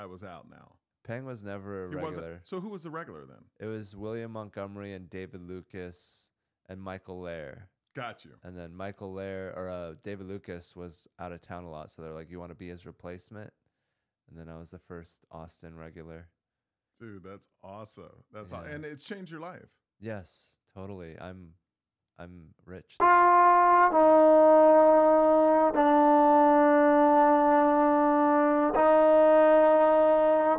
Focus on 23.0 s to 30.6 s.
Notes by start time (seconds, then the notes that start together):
23.00 F4
23.91 D#4
25.74 D4
28.75 D#4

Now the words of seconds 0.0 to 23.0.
was out now? Peng was never a He regular. wasn't. So who was the regular then? It was William Montgomery and David Lucas and Michael Lair. Got you. And then Michael Lair or uh, David Lucas was out of town a lot, so they're like, "You want to be his replacement?" And then I was the first Austin regular. Dude, that's awesome. That's Yeah. and it's changed your life. Yes, totally. I'm I'm rich